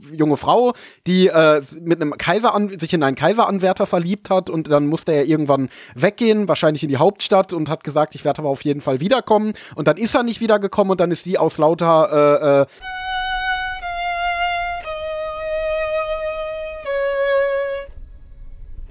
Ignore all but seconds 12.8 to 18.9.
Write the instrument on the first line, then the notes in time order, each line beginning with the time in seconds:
violin
12.80 F#5
13.81 F5
14.84 D#5
16.84 C#5